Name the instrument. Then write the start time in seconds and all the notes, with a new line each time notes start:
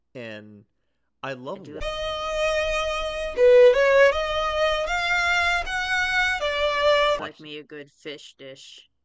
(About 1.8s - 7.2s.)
violin
1.81 D#5
3.37 B4
3.73 C#5
4.11 D#5
4.87 F5
5.66 F#5
6.40 D5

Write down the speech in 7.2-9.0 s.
like me a good fish dish.